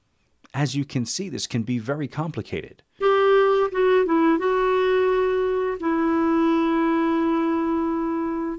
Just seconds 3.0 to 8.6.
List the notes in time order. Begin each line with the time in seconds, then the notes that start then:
3.00 G4
3.71 F#4
4.05 E4
4.38 F#4
5.79 E4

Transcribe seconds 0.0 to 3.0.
As you can see, this can be very complicated.